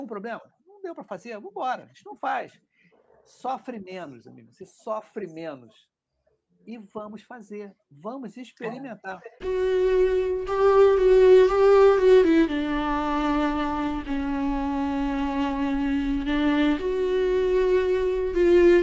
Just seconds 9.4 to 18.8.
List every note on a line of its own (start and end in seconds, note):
9.42 10.46 F#4
10.46 10.97 G4
10.97 11.48 F#4
11.48 11.97 G4
11.97 12.23 F#4
12.24 12.48 E4
12.48 14.03 D4
14.06 16.26 C#4
16.26 16.78 D4
16.79 18.34 F#4
18.34 18.83 F4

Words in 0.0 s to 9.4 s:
um problema? Não deu para fazer, vamos embora, a gente não faz. Sofre menos, amigo, você sofre menos. E vamos fazer, vamos experimentar.